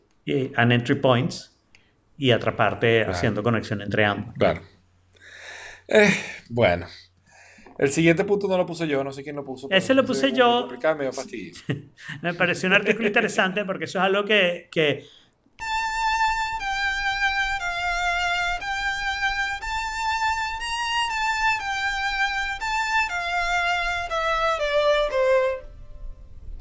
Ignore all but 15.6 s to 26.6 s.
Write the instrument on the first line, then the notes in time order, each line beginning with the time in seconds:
violin
15.60 A5
16.59 G5
17.59 F5
18.60 G5
19.61 A5
20.60 A#5
21.10 A5
21.59 G5
22.60 A5
23.09 F5
24.10 E5
24.59 D5
25.10 C5